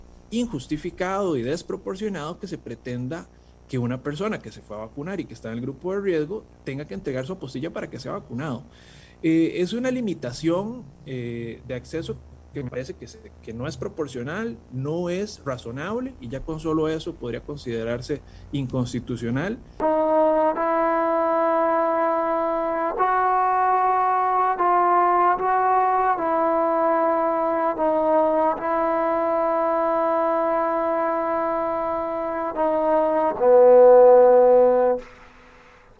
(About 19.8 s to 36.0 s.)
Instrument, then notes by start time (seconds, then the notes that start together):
trombone
19.80 D#4
20.55 E4
22.98 F#4
24.57 F4
25.38 F#4
26.17 E4
27.76 D#4
28.57 E4
32.55 D#4
33.39 B3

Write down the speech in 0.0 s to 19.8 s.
injustificado y desproporcionado que se pretenda que una persona que se fue a vacunar y que está en el grupo de riesgo tenga que entregar su apostilla para que sea vacunado. Eh, es una limitación eh, de acceso que me parece que, que, no es proporcional, no es razonable y ya con solo eso podría considerarse inconstitucional,